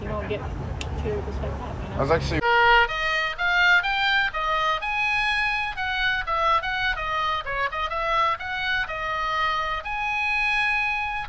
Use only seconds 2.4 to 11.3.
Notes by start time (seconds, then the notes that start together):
2.41 A#4
2.88 D#5
3.38 F5
3.82 G5
4.33 D#5
4.81 G#5
5.76 F#5
6.26 E5
6.61 F#5
6.96 D#5
7.45 C#5
7.71 D#5
7.89 E5
8.39 F#5
8.87 D#5
9.84 G#5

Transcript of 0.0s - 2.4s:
You don't get treated with respect back. You I was actually